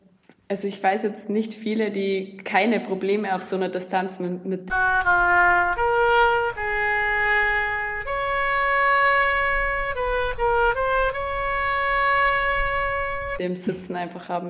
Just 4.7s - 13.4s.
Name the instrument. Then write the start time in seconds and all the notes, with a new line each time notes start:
oboe
4.70 F#4
5.04 F4
5.76 A#4
6.56 G#4
8.05 C#5
9.95 B4
10.38 A#4
10.74 C5
11.13 C#5